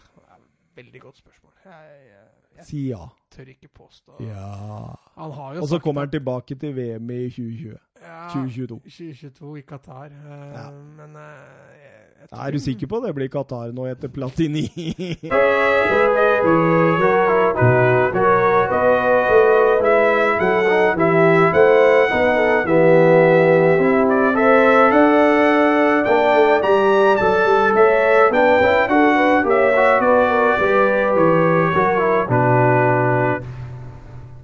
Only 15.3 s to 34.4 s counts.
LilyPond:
<<
  \new Staff \with { instrumentName = "trumpet" } { \time 4/4 \tempo 4 = 106 e''4. dis''8 cis''2 | b'4 cis''4 dis''2 | e''4 fis''4 e''4 fis''4~ | fis''4 e''2~ e''8 d''8 |
e''4 fis''2 g''4 | ais''4 a''4 e''4 g''4 | fis''4 e''4 d''2 | cis''2 b'2 | }
  \new Staff \with { instrumentName = "horn" } { \time 4/4 cis''4 b'2 ais'4 | fis'4 ais'4 b'2~ | b'4 a'4 g'4 c''4 | b'8 a'8 g'2. |
c''4 d''2.~ | d''2 cis''4 b'4 | a'8 b'8 cis''4 b'8 ais'8 b'4~ | b'4 ais'4 fis'2 | }
  \new Staff \with { instrumentName = "trombone" } { \time 4/4 gis'2. fis'8 e'8 | dis'4 fis'2. | e'4. dis'8 e'2 | dis'4 b2 e'4 |
a'2. d'4 | g'4 a'2 d'8 e'8 | fis'4 g'8 fis'4. g'4~ | g'4 fis'8 e'8 d'2 | }
  \new Staff \with { instrumentName = "tuba" } { \time 4/4 cis'4 gis4 e4 fis4 | b,4 fis4 b4 a4 | gis4 fis4 e4 a4 | b4 e2 c'4~ |
c'4 d'2 ais8 a8 | g4 fis8 g8 a4 b8 cis'8 | d'4 ais4 b4 g4 | e4 fis4 b,2 | }
>>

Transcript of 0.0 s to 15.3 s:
det er et Veldig godt spørsmål. Jeg, jeg, jeg Si ja. tør ikke påstå Ja. Han har jo Og så kommer han tilbake til VM i 2020. ja, 2022. 2022 i Qatar. eh, Ja. Men eh, Er du sikker på det blir Qatar nå etter Platini?